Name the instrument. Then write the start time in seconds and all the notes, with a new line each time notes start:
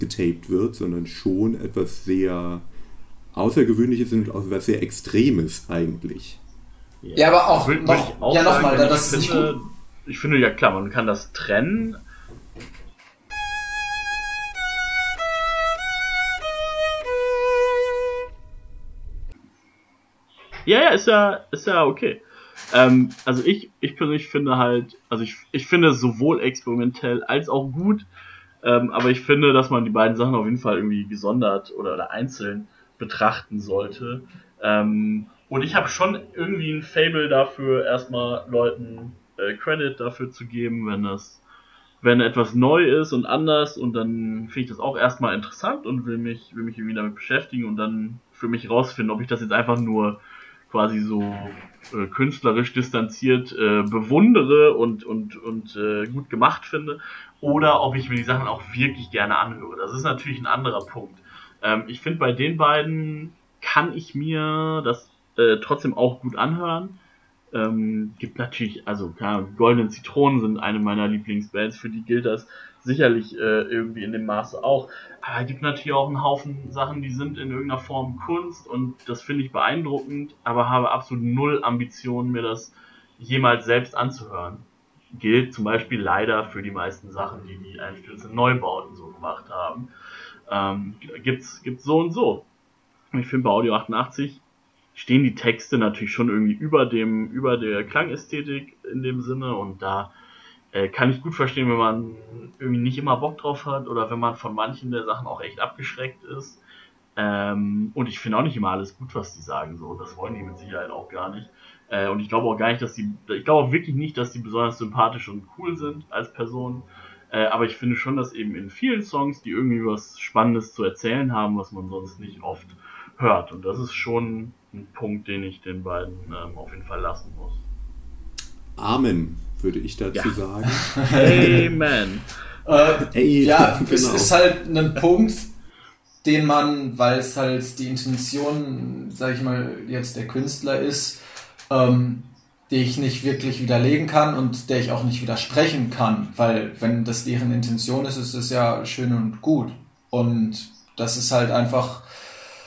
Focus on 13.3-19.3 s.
violin
13.30 G#5
14.54 F#5
15.18 E5
15.77 F#5
16.41 D#5
17.04 B4